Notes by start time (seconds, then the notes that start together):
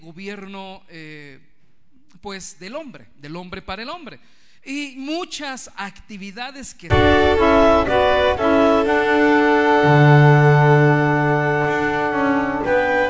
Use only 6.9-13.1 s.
6.90 D4 F#4 A4 D5
7.36 C#4 E4 E5
7.86 B3 F#4 B4 D5
8.37 C#4 E4 A4 E5
8.84 D4 F#5
9.83 D3
11.66 D4
12.12 C#4
12.64 B3 B4 G5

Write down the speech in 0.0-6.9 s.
gobierno eh, pues del hombre, del hombre para el hombre. Y muchas actividades que